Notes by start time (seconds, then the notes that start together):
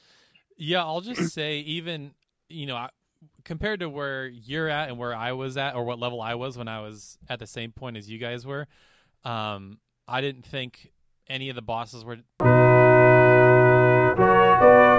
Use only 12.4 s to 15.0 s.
12.40 B2 D#4 F#4 B4
14.16 F#3 F#4 A#4 C#5
14.60 B3 B4 D5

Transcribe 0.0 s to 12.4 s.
Yeah, I'll just say, even you know, compared to where you're at and where I was at, or what level I was when I was at the same point as you guys were, um, I didn't think any of the bosses were